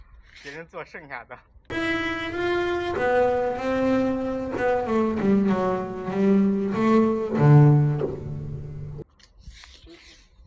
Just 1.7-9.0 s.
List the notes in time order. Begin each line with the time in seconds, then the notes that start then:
1.70 E4
2.32 F4
2.96 B3
3.57 C4
4.57 B3
4.87 A3
5.19 G3
5.49 F#3
6.10 G3
6.74 A3
7.38 D3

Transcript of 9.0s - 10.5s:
所以